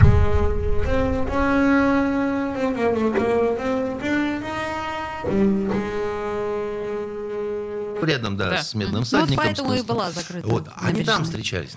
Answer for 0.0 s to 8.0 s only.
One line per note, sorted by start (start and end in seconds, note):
0.01 0.85 G#3
0.85 1.27 C4
1.28 2.54 C#4
2.54 2.75 C4
2.75 2.94 A#3
2.94 3.15 A3
3.18 3.57 A#3
3.57 3.99 C4
4.01 4.41 D4
4.41 5.25 D#4
5.28 5.70 G3
5.72 8.02 G#3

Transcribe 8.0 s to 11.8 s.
рядом, да, Да. с медным Ну, всадником. вот поэтому и была закрыта Вот, они там встречались,